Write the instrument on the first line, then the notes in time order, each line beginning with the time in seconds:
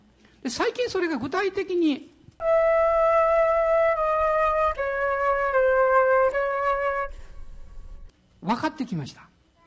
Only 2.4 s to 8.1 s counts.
flute
2.40 E5
3.95 D#5
4.77 C#5
5.53 C5
6.32 C#5